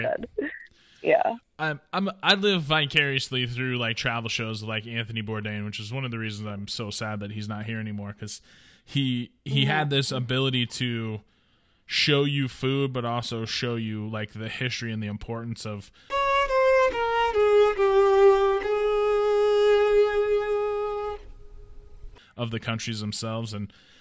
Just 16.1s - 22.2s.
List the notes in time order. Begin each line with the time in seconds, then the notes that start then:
16.10 C#5
16.48 C5
16.92 A#4
17.33 G#4
17.76 G4
18.62 G#4